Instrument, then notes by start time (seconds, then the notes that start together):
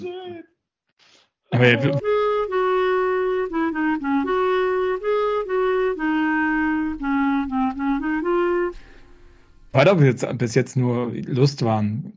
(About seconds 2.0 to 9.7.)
clarinet
2.00 G#4
2.48 F#4
3.50 E4
3.71 D#4
4.00 C#4
4.24 F#4
5.00 G#4
5.45 F#4
5.95 D#4
6.99 C#4
7.47 C4
7.75 C#4
7.99 D#4
8.21 F4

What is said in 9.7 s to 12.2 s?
war doch jetzt, bis jetzt nur Lustwahn.